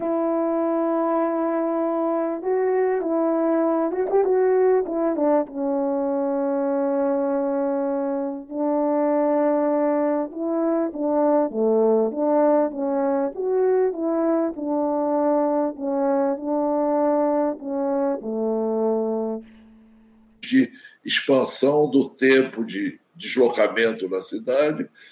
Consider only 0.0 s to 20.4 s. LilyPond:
\new Staff \with { instrumentName = "horn" } { \time 4/4 \tempo 4 = 99 e'1 | fis'4 e'4. fis'16 g'16 fis'4 | e'8 d'8 cis'2.~ | cis'2 d'2~ |
d'4 e'4 d'4 a4 | d'4 cis'4 fis'4 e'4 | d'2 cis'4 d'4~ | d'4 cis'4 a2 | }